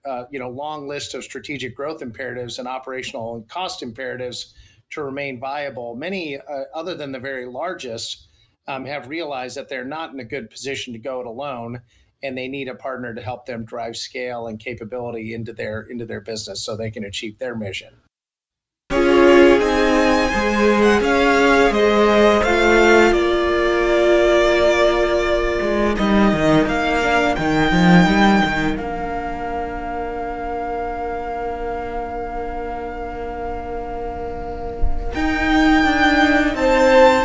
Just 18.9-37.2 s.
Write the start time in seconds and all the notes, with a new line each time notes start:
18.90 C#4 F4 G#4 C#5
19.59 C4 D#4 G#5
20.29 G#3 G#4 C5
20.81 F#5
21.01 C#4 C#5 F5
21.70 G#3 C5 D#5
22.42 A3 F4 F5
23.12 A#3 A#4 D5
25.61 G#3
25.94 G3 D#4 D#5
26.32 D#3
26.66 A#3 F5
27.02 D4
27.35 D#3 D#4 G5
27.72 F3
28.06 G3
28.45 D#3
28.76 A#3 D4 F5
35.14 D#4 G5
35.84 D4
36.54 C4 C5 A5